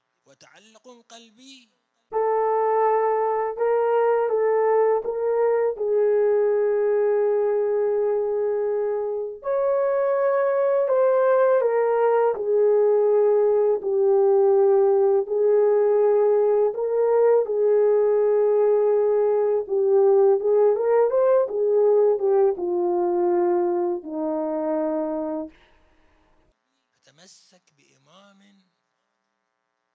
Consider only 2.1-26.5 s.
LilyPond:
\new Staff \with { instrumentName = "horn" } { \time 4/4 \tempo 4 = 82 a'2 ais'4 a'4 | ais'4 gis'2.~ | gis'2 cis''2 | c''4 ais'4 gis'2 |
g'2 gis'2 | ais'4 gis'2. | g'4 gis'8 ais'8 c''8 gis'4 g'8 | f'2 dis'2 | }